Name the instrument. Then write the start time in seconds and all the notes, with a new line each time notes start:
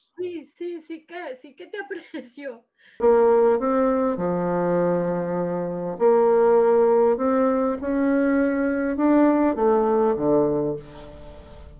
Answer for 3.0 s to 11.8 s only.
bassoon
3.00 A#3
3.59 C4
4.17 F3
5.98 A#3
7.17 C4
7.81 C#4
8.96 D4
9.55 A3
10.15 D3